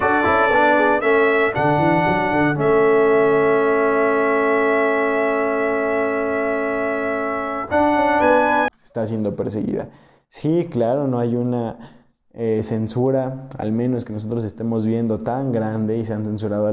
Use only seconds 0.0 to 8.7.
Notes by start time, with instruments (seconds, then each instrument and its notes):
0.00 tuba D4, trombone F#4, horn A4, trumpet D5
0.23 tuba C#4, trombone E4
0.50 tuba B3, trombone D4
0.76 horn G#4
1.01 tuba A3, trombone C#4, horn A4, trumpet E5
1.53 tuba D3, trombone D4, trumpet F#5
1.78 tuba E3
2.07 tuba F#3
2.31 tuba D3
2.54 tuba A3, trombone C#4, trumpet E5
7.70 trombone D4, tuba D4, trumpet F#5
7.95 tuba C#4
8.18 tuba B3, horn B4, trumpet G#5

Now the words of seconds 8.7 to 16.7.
está siendo perseguida. Sí, claro, no hay una eh, censura, al menos que nosotros estemos viendo tan grande y se han censurado a